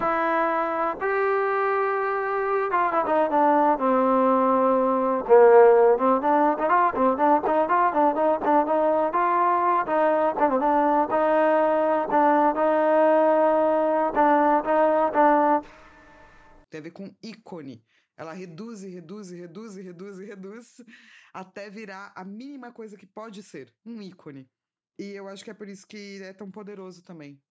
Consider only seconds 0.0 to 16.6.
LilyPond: \new Staff \with { instrumentName = "trombone" } { \time 4/4 \tempo 4 = 123 e'2 g'2~ | g'4. f'8 e'16 dis'8 d'4 c'16~ | c'2~ c'8. ais4~ ais16~ | ais16 c'8 d'8. dis'16 f'8 c'8 d'8 dis'8 f'16~ |
f'16 d'8 dis'8 d'8 dis'4 f'4~ f'16~ | f'16 dis'4 d'16 c'16 d'4 dis'4~ dis'16~ | dis'8. d'4 dis'2~ dis'16~ | dis'4 d'4 dis'4 d'4 | }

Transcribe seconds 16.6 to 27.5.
Tem a ver com ícone. Ela reduz, reduz, reduz, reduz, e reduz, até virar a mínima coisa que pode ser, um ícone. E eu acho que é por isso que é tão poderoso também.